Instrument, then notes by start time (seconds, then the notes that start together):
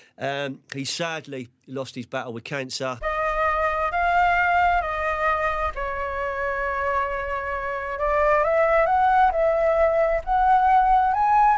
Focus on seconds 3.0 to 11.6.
flute
3.01 D#5
3.91 F5
4.81 D#5
5.75 C#5
7.98 D5
8.44 E5
8.86 F#5
9.31 E5
10.24 F#5
11.13 G#5